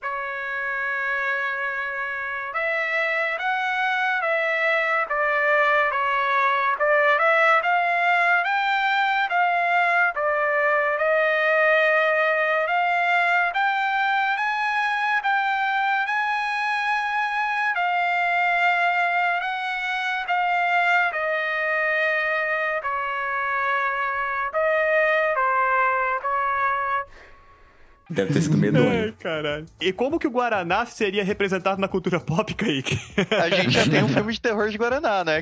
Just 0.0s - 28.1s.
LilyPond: \new Staff \with { instrumentName = "trumpet" } { \time 4/4 \tempo 4 = 71 cis''2. e''4 | fis''4 e''4 d''4 cis''4 | d''8 e''8 f''4 g''4 f''4 | d''4 dis''2 f''4 |
g''4 gis''4 g''4 gis''4~ | gis''4 f''2 fis''4 | f''4 dis''2 cis''4~ | cis''4 dis''4 c''4 cis''4 | }